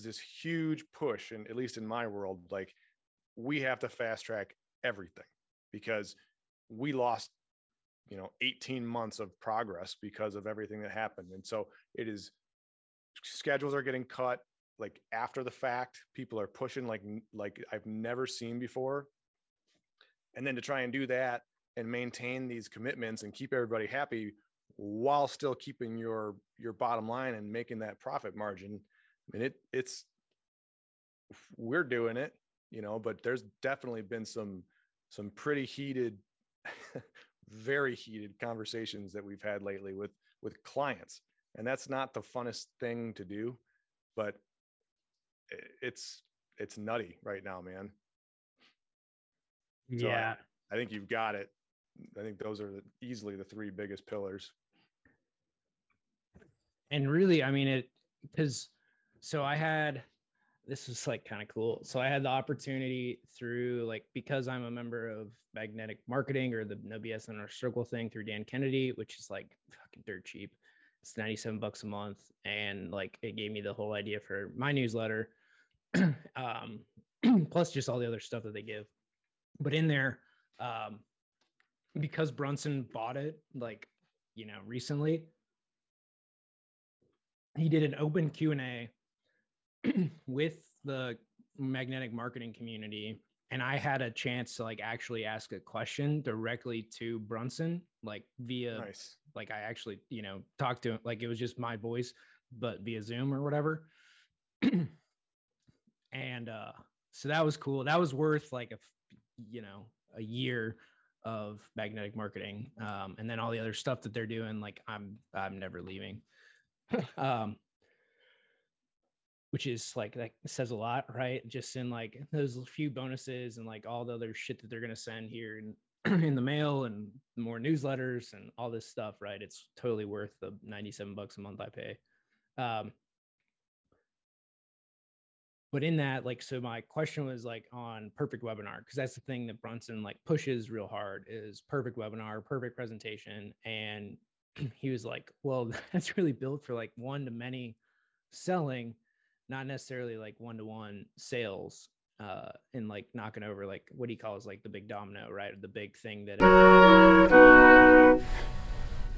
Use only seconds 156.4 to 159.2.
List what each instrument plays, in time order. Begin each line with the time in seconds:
156.40 bassoon F#3, clarinet F#4, oboe A#4, flute C#5
156.83 clarinet E4
157.28 bassoon B2, clarinet D#4, oboe F#4, flute B4